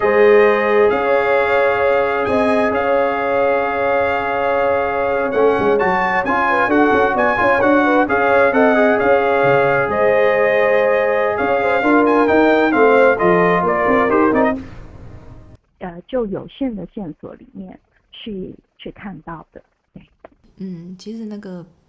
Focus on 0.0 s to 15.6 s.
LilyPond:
<<
  \new Staff \with { instrumentName = "trumpet" } { \time 4/4 \tempo 4 = 132 dis''2 f''2~ | f''4 gis''4 f''2~ | f''2.~ f''8. fis''16~ | fis''8. a''4 gis''4 fis''4 gis''16~ |
gis''8. fis''4 f''4 fis''4 f''16~ | f''4.~ f''16 dis''2~ dis''16~ | dis''4 f''4. gis''8 g''4 | f''4 dis''4 d''4 c''8 d''16 dis''16 | }
  \new Staff \with { instrumentName = "horn" } { \time 4/4 c''2 cis''2~ | cis''4 dis''4 cis''2~ | cis''1~ | cis''2~ cis''16 b'8 a'4 d''16~ |
d''16 cis''4 b'8 cis''4 dis''4 cis''16~ | cis''4.~ cis''16 c''2~ c''16~ | c''4 cis''8 c''8 ais'2 | c''4 a'4 ais'2 | }
  \new Staff \with { instrumentName = "trombone" } { \time 4/4 gis'1~ | gis'1~ | gis'2.~ gis'8. cis'16~ | cis'8. fis'4 f'4 fis'4~ fis'16~ |
fis'16 f'8 fis'4 gis'4 a'8 gis'8.~ | gis'1~ | gis'2 f'4 dis'4 | c'4 f'2 g'8 dis'8 | }
  \new Staff \with { instrumentName = "tuba" } { \time 4/4 gis2 cis'2~ | cis'4 c'4 cis'2~ | cis'2.~ cis'8. a16~ | a16 gis8 fis4 cis'4 d'8 cis'8 b16~ |
b16 cis'8 d'4 cis'4 c'4 cis'16~ | cis'8. cis4 gis2~ gis16~ | gis4 cis'4 d'4 dis'4 | a4 f4 ais8 c'8 dis'8 c'8 | }
>>